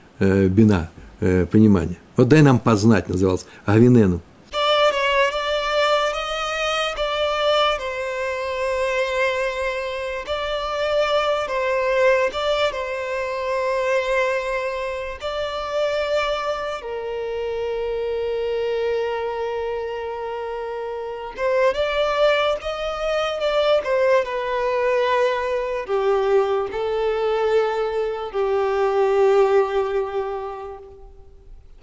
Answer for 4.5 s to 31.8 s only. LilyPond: \new Staff \with { instrumentName = "violin" } { \time 4/4 \tempo 4 = 73 d''8 cis''8 d''4 dis''4 d''4 | c''2. d''4~ | d''8 c''4 d''8 c''2~ | c''4 d''2 ais'4~ |
ais'1~ | ais'8 c''8 d''4 dis''4 d''8 c''8 | b'2 g'4 a'4~ | a'4 g'2. | }